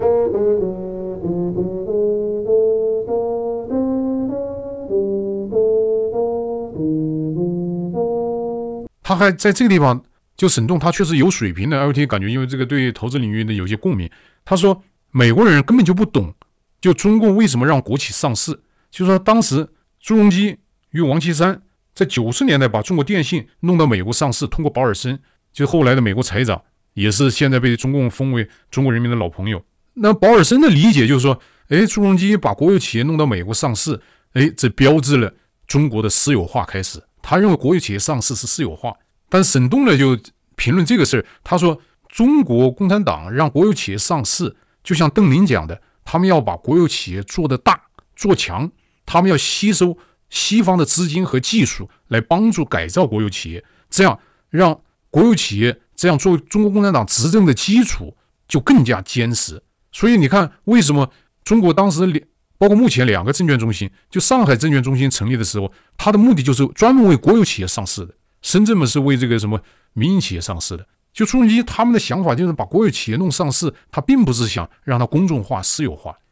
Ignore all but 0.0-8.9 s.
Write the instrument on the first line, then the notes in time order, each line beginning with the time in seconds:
tuba
0.00 A#3
0.32 G#3
0.59 F#3
1.22 F3
1.56 F#3
1.86 G#3
2.45 A3
3.07 A#3
3.70 C4
4.28 C#4
4.88 G3
5.51 A3
6.12 A#3
6.75 D#3
7.35 F3
7.93 A#3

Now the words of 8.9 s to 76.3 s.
他还在这个地方 就沈栋他确实有水平的，LT 感觉因为这个对投资领域的有些共鸣。他说美国人根本就不懂，就中共为什么让国企上市，就说当时朱镕基与王岐山在九十年代把中国电信弄到美国上市，通过保尔森，就后来的美国财长，也是现在被中共封为中国人民的老朋友。那保尔森的理解就是说，哎，朱镕基把国有企业弄到美国上市，哎，这标志了中国的私有化开始。他认为国有企业上市是私有化。但沈栋呢就评论这个事儿，他说中国共产党让国有企业上市，就像邓宁讲的，他们要把国有企业做得大做强，他们要吸收西方的资金和技术来帮助改造国有企业，这样让国有企业这样作为中国共产党执政的基础就更加坚实。所以你看，为什么中国当时两包括目前两个证券中心，就上海证券中心成立的时候，它的目的就是专门为国有企业上市的。深圳嘛是为这个什么民营企业上市的，就朱镕基他们的想法就是把国有企业弄上市，他并不是想让它公众化、私有化。